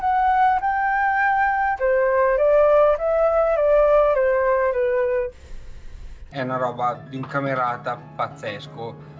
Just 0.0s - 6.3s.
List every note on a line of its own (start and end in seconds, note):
0.00 0.59 F#5
0.60 1.78 G5
1.79 2.37 C5
2.37 2.96 D5
2.98 3.56 E5
3.56 4.15 D5
4.15 4.72 C5
4.72 5.31 B4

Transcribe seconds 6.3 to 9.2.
è una roba di un camerata pazzesco.